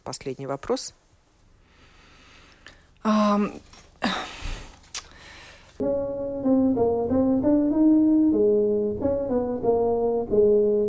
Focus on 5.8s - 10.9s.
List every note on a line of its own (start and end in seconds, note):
5.80 6.43 C#4
6.43 6.75 C4
6.76 7.08 A#3
7.09 7.41 C4
7.43 7.70 D4
7.70 8.32 D#4
8.32 8.96 G#3
9.01 9.29 C#4
9.29 9.61 B3
9.63 10.27 A#3
10.30 10.88 G#3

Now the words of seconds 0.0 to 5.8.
Последний вопрос. Um,